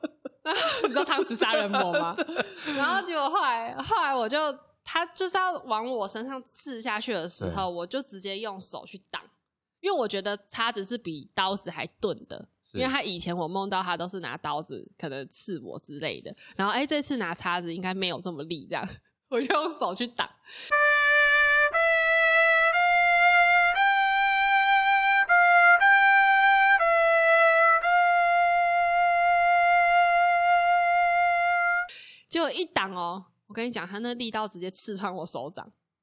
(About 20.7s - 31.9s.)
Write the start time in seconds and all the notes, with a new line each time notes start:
20.70 D5
21.73 E5
22.72 F5
23.75 G5
25.28 F5
25.80 G5
26.79 E5
27.82 F5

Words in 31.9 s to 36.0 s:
结果一挡哦，我跟你讲，他那力道直接刺穿我手掌，